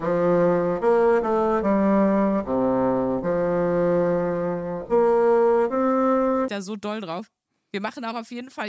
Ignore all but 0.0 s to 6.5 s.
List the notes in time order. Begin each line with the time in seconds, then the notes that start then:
0.00 F3
0.81 A#3
1.22 A3
1.62 G3
2.44 C3
3.22 F3
4.89 A#3
5.69 C4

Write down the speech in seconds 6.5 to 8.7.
da so doll drauf. Wir machen auch auf jeden Fall